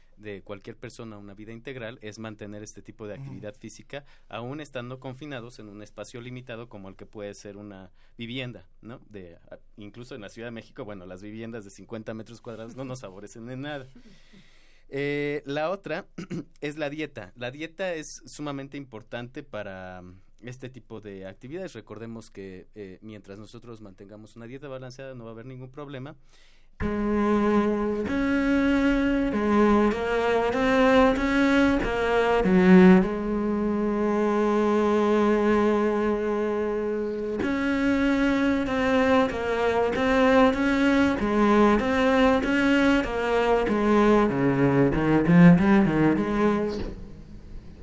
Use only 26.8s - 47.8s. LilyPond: \new Staff \with { instrumentName = "cello" } { \time 4/4 \tempo 4 = 96 gis2 cis'2 | gis4 ais4 c'4 cis'4 | ais4 fis4 gis2~ | gis1~ |
gis4 cis'2 c'4 | ais4 c'4 cis'4 gis4 | c'4 cis'4 ais4 gis4 | cis4 dis8 f8 g8 dis8 gis4 | }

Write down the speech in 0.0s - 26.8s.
de cualquier persona una vida integral es mantener este tipo de actividad física aún estando confinados en un espacio limitado como el que puede ser una vivienda, ¿no? De incluso en la Ciudad de México, bueno, las viviendas de 50 metros cuadrados no nos favorecen en nada. Eh, la otra es la dieta. La dieta es sumamente importante para este tipo de actividades. Recordemos que eh, mientras nosotros mantengamos una dieta balanceada no va a haber ningún problema.